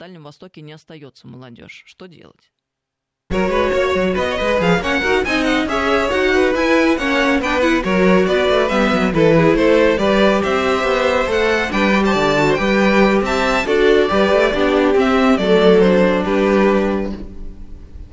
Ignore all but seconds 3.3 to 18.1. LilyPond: <<
  \new Staff \with { instrumentName = "violin" } { \time 4/4 \tempo 4 = 139 cis''2 dis''4 f''8 fis''8~ | fis''8 gis''8 fis''8 e''4 fis''4 gis''8~ | gis''8 fis''4 g''8 fis''8 cis''4 d''8~ | d''8 e''4 b'4 c''4 d''8~ |
d''8 e''2 fis''4 g''8~ | g''16 a''4~ a''16 g''4. a''4 | d''2. e''4 | d''4 c''4 b'2 | }
  \new Staff \with { instrumentName = "violin" } { \time 4/4 ais'8 b'8 cis''4 b'16 cis''16 b'4 cis''8 | ais'8 dis''4 cis''4. b'4~ | b'8 cis''4 b'4 ais'4 b'8~ | b'4. a'8 gis'8 a'4 b'8~ |
b'8 c''2. b'8~ | b'16 c''16 d''8. c''16 b'4. e''4 | a'4 b'4 g'2 | a'2 g'2 | }
  \new Staff \with { instrumentName = "viola" } { \time 4/4 fis'2~ fis'8 b'8 gis'8 cis'8 | fis'8 dis'4 gis'4 fis'4 e'8~ | e'8 cis'4 d'8 e'8 fis'4.~ | fis'8 b4 e'2 g'8~ |
g'2~ g'8 a'4 d'8 | g'4 fis'8 g'2~ g'8 | fis'4 g'4 d'4 c'4 | a4 d'2. | }
  \new Staff \with { instrumentName = "cello" } { \time 4/4 fis8 gis8 ais8 fis8 b8 gis8 f8 ais8 | dis'8 c'4 cis'4 dis'4 e'8~ | e'8 ais4 b4 fis4 b8 | a8 g8 fis8 e4 a4 g8~ |
g8 c'4 b4 a4 g8~ | g8 d4 g4. c'4 | d'4 g8 a8 b4 c'4 | fis2 g2 | }
>>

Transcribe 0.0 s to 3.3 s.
Дальнем Востоке, не остается молодежь. Что делать?